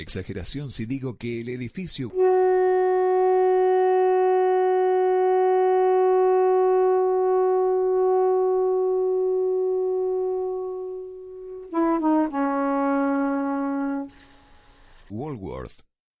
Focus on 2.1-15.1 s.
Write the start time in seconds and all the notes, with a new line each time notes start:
2.10 F#4
11.69 E4
11.99 D#4
12.27 C#4